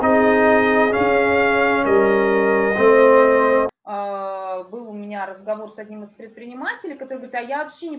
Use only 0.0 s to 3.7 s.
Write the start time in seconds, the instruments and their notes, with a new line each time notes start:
0.00 tuba C4, trombone D#4, horn G#4, trumpet D#5
0.90 trombone C#4, trumpet F5
0.97 tuba C#4
1.84 tuba G3, horn A#4, trumpet D#5
2.76 tuba A3, trombone C4, horn C5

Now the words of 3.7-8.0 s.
э, был у меня разговор с одним из предпринимателей, который говорит, а я вообще не